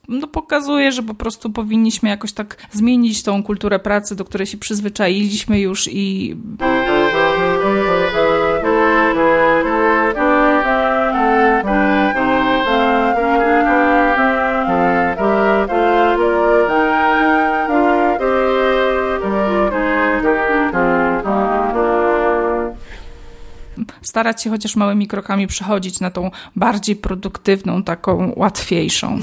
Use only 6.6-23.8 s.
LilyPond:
<<
  \new Staff \with { instrumentName = "flute" } { \time 4/4 \tempo 4 = 119 g''2 d''4 e''4 | c''4 b'4 c''4 d''4 | e''4 fis''4 g''2 | f''2. e''4 |
f''4 e''4 f''4 d''4 | g''2 f''4 dis''4~ | dis''4 d''4 c''4 ais'4 | gis'4 g'4 f'2 | }
  \new Staff \with { instrumentName = "oboe" } { \time 4/4 c''2 b'2 | a'4 gis'4 a'4 g'4~ | g'4 a'4 b'4 c''4~ | c''4 ais'8 gis'8 g'2 |
a'4 ais'4 c''4 ais'4~ | ais'2. c''4~ | c''4 ais'4 gis'4 g'4 | f'4 dis'4 d'2 | }
  \new Staff \with { instrumentName = "clarinet" } { \time 4/4 e'8 f'8 g'2 gis'4 | e'2. d'4 | c'2 d'4 dis'4 | c'4 cis'8 d'4. c'4~ |
c'4 g'4 f'2 | dis'2 f'4 g'4~ | g'4. f'8 dis'4. d'8 | c'4 ais2. | }
  \new Staff \with { instrumentName = "bassoon" } { \time 4/4 c8 d8 e8 f8 g8 f8 e4 | a4 e4 a4 b4 | c'4 a4 g4 c4 | a4 ais4 b4 c'4 |
f4 g4 a4 ais4 | dis4 dis'4 d'4 c'4~ | c'4 g4 gis4 dis4 | f4 g8 gis8 ais2 | }
>>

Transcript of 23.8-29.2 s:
starać się chociaż małymi krokami przechodzić na tą bardziej produktywną, taką łatwiejszą.